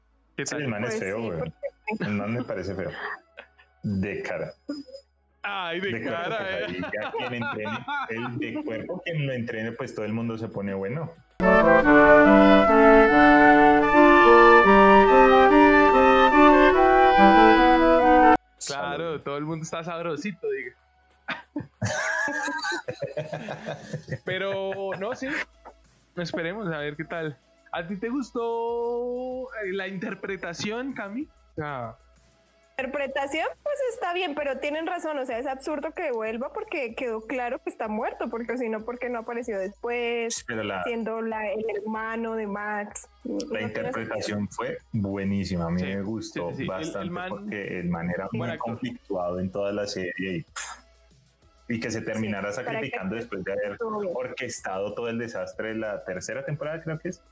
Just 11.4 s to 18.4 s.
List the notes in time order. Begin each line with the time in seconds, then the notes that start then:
11.40 F#3 A3 A4 D5
11.59 E3 C5
11.66 G4
11.82 D3 D4 F#4 D5
12.24 G3 B4 E5
12.66 A3 C#4 A4
13.07 D3 D4 F#5
13.80 D5 A5
13.91 D4 F4
14.23 A#3
14.62 G3 G4 A#5
15.06 C4 D#5 A5
15.30 G5
15.49 D4 D5 A#5
15.71 A5
15.91 C4 D#5
16.30 D4 F#4 D5
16.51 C5
16.72 E4 B4 G5
17.16 G3 E4
17.34 A3
17.54 B3 F#5
17.79 E5
17.99 D#4 F#5
18.21 A4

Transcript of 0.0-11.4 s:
¿qué Sí, tal? el man es Pues feo, sí, güey. porque- El man me parece feo. De cara. Ay, de, cara, eh. quien entrene, el de cuerpo, quien lo entrene, pues todo el mundo se pone bueno.